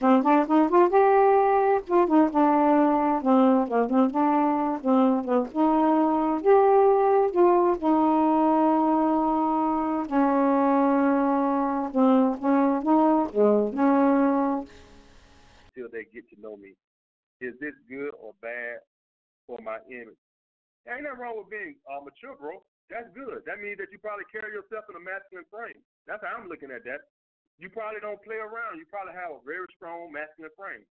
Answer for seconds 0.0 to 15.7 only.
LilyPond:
\new Staff \with { instrumentName = "saxophone" } { \time 4/4 \tempo 4 = 131 c'8 d'8 dis'8 f'8 g'2 | f'8 dis'8 d'2 c'4 | ais8 c'8 d'4. c'4 b8 | dis'2 g'2 |
f'4 dis'2.~ | dis'2 cis'2~ | cis'2 c'4 cis'4 | dis'4 gis4 cis'2 | }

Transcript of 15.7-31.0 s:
until they get to know me. Is this good or bad for my image? There ain't nothing wrong with being uh, mature, bro. That's good. That means that you probably carry yourself in a masculine frame. That's how I'm looking at that. You probably don't play around. You probably have a very strong masculine frame.